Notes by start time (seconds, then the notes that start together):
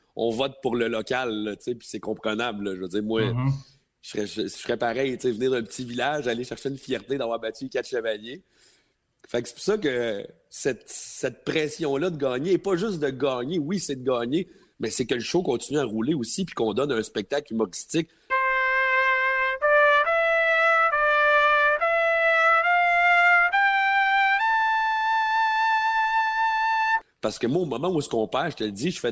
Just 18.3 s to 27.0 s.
18.30 C5
19.61 D5
20.05 E5
20.91 D5
21.79 E5
22.63 F5
23.52 G5
24.39 A5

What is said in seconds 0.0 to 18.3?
on vote pour le local, tu sais, puis c'est comprenable, je veux dire, moi... Mm-hmm. Je serais, je, serais pareil, tu sais, venir d'un petit village, aller chercher une fierté d'avoir battu les quatre chevaliers. Fait que c'est pour ça que cette, cette pression-là de gagner, et pas juste de gagner, oui, c'est de gagner, mais c'est que le show continue à rouler aussi, puis qu'on donne un spectacle humoristique.